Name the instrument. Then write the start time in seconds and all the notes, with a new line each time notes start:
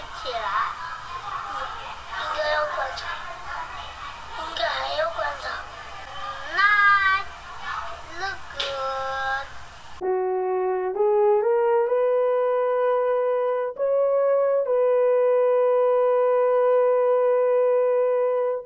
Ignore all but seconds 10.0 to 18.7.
horn
10.01 F#4
10.95 G#4
11.41 A#4
11.87 B4
13.76 C#5
14.66 B4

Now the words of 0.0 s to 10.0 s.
起来？应该要观察，